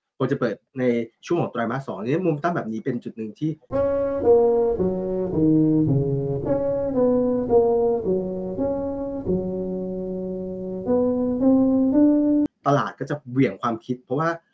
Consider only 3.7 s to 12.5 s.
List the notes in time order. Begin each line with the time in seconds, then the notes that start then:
3.71 C#4
4.23 A#3
4.78 F#3
5.32 D#3
5.87 C#3
6.45 C#4
6.94 B3
7.49 A#3
8.04 F#3
8.57 C#4
9.26 F#3
10.86 B3
11.40 C4
11.92 D4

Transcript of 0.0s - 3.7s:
คงจะเปิดในช่วงของไตรมาสสองนี่มุมตั้งแบบนี้เป็นจุดหนึ่งที่